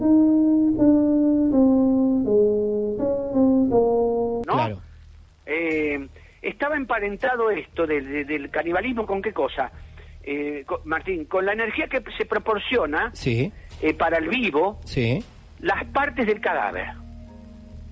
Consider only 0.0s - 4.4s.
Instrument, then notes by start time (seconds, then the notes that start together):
tuba
0.00 D#4
0.78 D4
1.51 C4
2.25 G#3
2.98 C#4
3.33 C4
3.71 A#3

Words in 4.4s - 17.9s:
¿no? Claro. Eh, estaba emparentado esto del- de- del canibalismo con qué cosa, Eh, con- Martín, con la energía que se proporciona Sí, eh, para el vivo sí. las partes del cadáver.